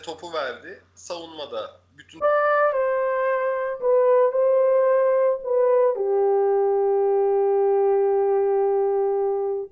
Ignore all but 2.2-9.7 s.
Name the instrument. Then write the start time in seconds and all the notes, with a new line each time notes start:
horn
2.20 D5
2.72 C5
3.80 B4
4.32 C5
5.43 B4
5.95 G4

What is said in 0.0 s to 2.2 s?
topu verdi. Savunmada bütün